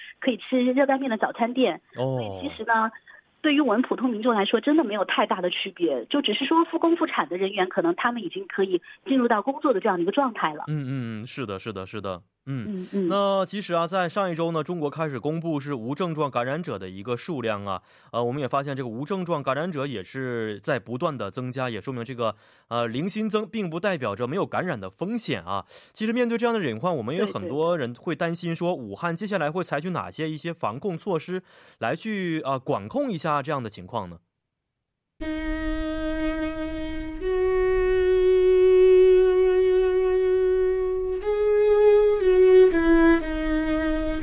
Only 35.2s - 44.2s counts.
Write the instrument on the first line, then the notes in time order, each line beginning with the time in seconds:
viola
35.20 D#4
37.20 F#4
41.21 G#4
42.20 F#4
42.71 E4
43.20 D#4